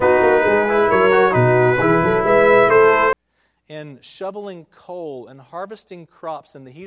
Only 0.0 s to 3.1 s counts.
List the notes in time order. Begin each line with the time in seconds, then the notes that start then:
0.00 B3 D#4 F#4 B4
0.21 A#3
0.42 G#3 G#4
0.68 E4
0.88 F#3 A#4 C#5
1.11 F#4
1.31 B2 D#4 F#4 B4
1.78 E3 E4 G#4
2.02 F#3 A4
2.23 G#3 B4 E5
2.67 A3 A4 C5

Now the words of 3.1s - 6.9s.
and shoveling coal and harvesting crops in the heat